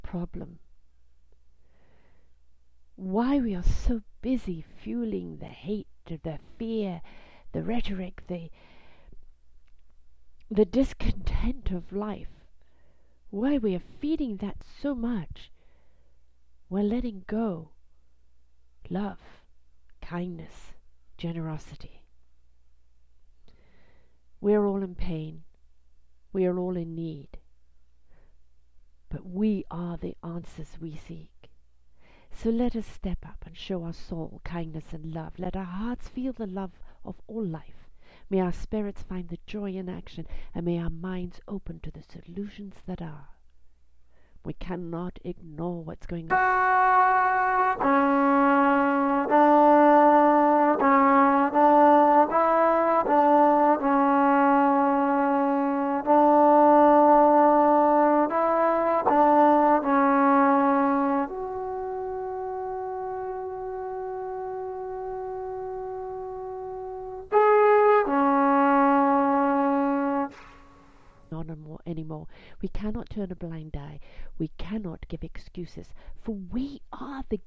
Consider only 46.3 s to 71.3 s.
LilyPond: \new Staff \with { instrumentName = "trombone" } { \time 4/4 \tempo 4 = 80 fis'2 cis'2 | d'2 cis'4 d'4 | e'4 d'4 cis'2~ | cis'4 d'2. |
e'4 d'4 cis'2 | fis'1~ | fis'1 | gis'4 cis'2. | }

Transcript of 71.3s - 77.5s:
on anymore. We cannot turn a blind eye. We cannot give excuses, for we are the